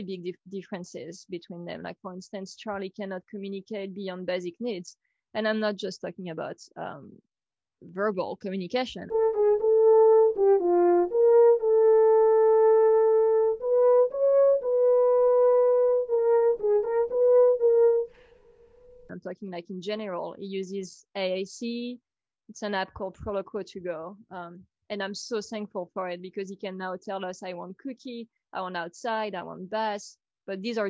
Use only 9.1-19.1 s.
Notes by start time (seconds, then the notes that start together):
9.10 A4
9.34 G#4
9.60 A4
10.36 G4
10.59 F4
11.11 A#4
11.59 A4
13.60 B4
14.11 C#5
14.62 B4
16.08 A#4
16.59 G#4
16.83 A#4
17.10 B4
17.59 A#4